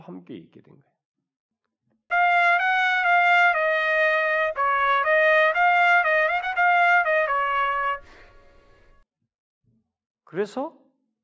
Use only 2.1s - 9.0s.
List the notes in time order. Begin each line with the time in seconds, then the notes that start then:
2.10 F5
2.59 F#5
3.04 F5
3.54 D#5
4.56 C#5
5.03 D#5
5.54 F5
6.04 D#5
6.28 F5
6.42 F#5
6.56 F5
7.05 D#5
7.27 C#5